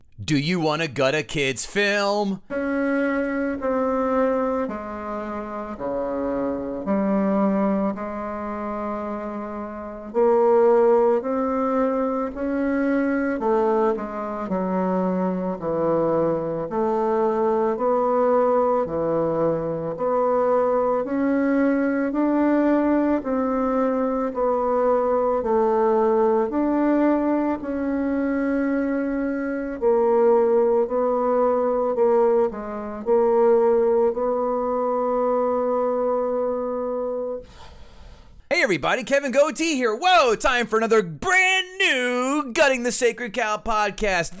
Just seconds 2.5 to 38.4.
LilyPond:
\new Staff \with { instrumentName = "bassoon" } { \time 4/4 \tempo 4 = 55 cis'4 c'4 gis4 cis4 | g4 gis2 ais4 | c'4 cis'4 a8 gis8 fis4 | e4 a4 b4 e4 |
b4 cis'4 d'4 c'4 | b4 a4 d'4 cis'4~ | cis'4 ais4 b4 ais8 gis8 | ais4 b2. | }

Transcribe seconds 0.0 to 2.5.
Do you want to gut a kids film?